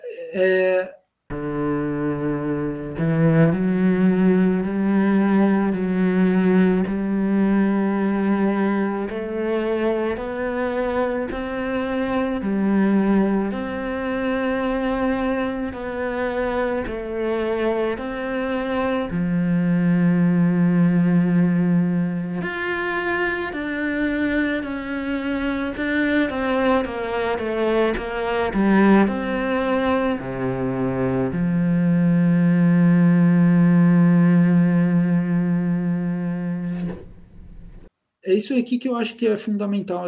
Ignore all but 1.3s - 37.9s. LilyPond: \new Staff \with { instrumentName = "cello" } { \time 4/4 \tempo 4 = 54 d4. e8 fis4 g4 | fis4 g2 a4 | b4 c'4 g4 c'4~ | c'4 b4 a4 c'4 |
f2. f'4 | d'4 cis'4 d'8 c'8 ais8 a8 | ais8 g8 c'4 c4 f4~ | f1 | }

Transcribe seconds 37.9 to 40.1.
é isso aqui que eu acho que é fundamental.